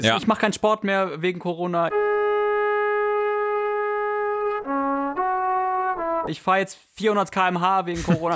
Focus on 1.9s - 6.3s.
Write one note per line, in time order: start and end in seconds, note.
1.90 4.63 G#4
4.63 5.16 C#4
5.16 5.97 F#4
5.97 6.24 E4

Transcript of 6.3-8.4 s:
Ich fahre jetzt 400 km/h wegen Corona.